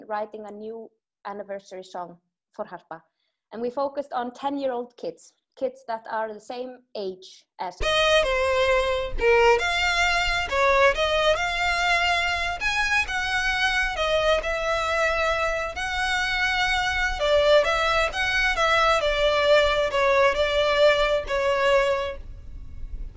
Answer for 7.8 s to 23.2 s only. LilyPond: \new Staff \with { instrumentName = "violin" } { \time 4/4 \tempo 4 = 134 dis''4 c''2 ais'4 | f''2 cis''4 dis''4 | f''2~ f''8. gis''4 fis''16~ | fis''4.~ fis''16 dis''4 e''4~ e''16~ |
e''4.~ e''16 fis''2~ fis''16~ | fis''4 d''4 e''4 fis''4 | e''4 d''2 cis''4 | d''2 cis''2 | }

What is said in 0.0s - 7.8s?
writing a new anniversary song for Harpa. And we focused on 10 year old kids, kids that are the same age as